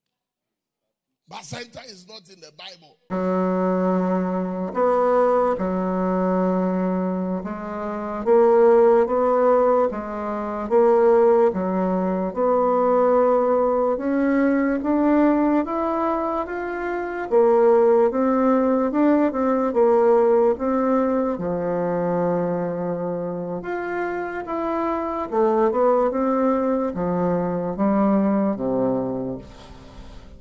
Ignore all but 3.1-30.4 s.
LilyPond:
\new Staff \with { instrumentName = "bassoon" } { \time 4/4 \tempo 4 = 73 fis2 b4 fis4~ | fis4~ fis16 gis4 ais4 b8.~ | b16 gis4 ais4 fis4 b8.~ | b4~ b16 cis'4 d'4 e'8.~ |
e'16 f'4 ais4 c'4 d'8 c'16~ | c'16 ais4 c'4 f4.~ f16~ | f4 f'4 e'4 a8 b8 | c'4 f4 g4 c4 | }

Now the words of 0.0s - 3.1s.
Bacenta is not in the Bible.